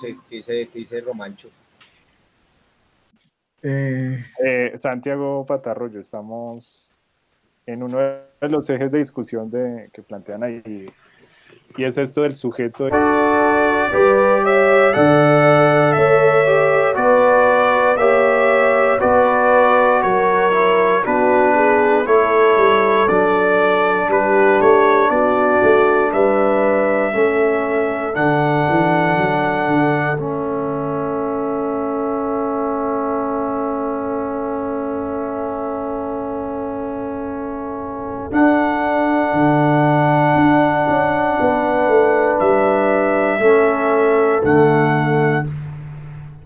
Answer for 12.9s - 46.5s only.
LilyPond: <<
  \new Staff \with { instrumentName = "trumpet" } { \time 4/4 \tempo 4 = 59 d''4. e''8 fis''4 e''4 | d''4 e''4 d''4 cis''4 | b'4 cis''4 d''4 b'8 cis''8 | d''4 e''2 fis''4~ |
fis''4 e''2.~ | e''1~ | e''4 fis''2.~ | fis''4 e''2 fis''4 | }
  \new Staff \with { instrumentName = "horn" } { \time 4/4 a'4 b'8 cis''8 d''4 cis''4 | b'4 cis''4 b'4 ais'4 | fis'8 gis'8 a'2 g'4 | fis'4 b'4 a'2~ |
a'1~ | a'1~ | a'1 | b'2 a'2 | }
  \new Staff \with { instrumentName = "trombone" } { \time 4/4 fis'4 g'4 a'4. g'8 | fis'4 g'4 fis'4. e'8 | d'4 e'4 d'2~ | d'2 cis'4 d'4~ |
d'4 cis'2.~ | cis'1~ | cis'4 d'2.~ | d'2 cis'4 a4 | }
  \new Staff \with { instrumentName = "tuba" } { \time 4/4 d'4 g4 d4 a4 | b4 ais4 b4 fis4 | b4 a8 g8 fis4 g8 a8 | b8 a8 g4 a4 d8 e8 |
fis8 d8 a2.~ | a1~ | a4 d'4 d4 d'8 cis'8 | b8 a8 g4 a4 d4 | }
>>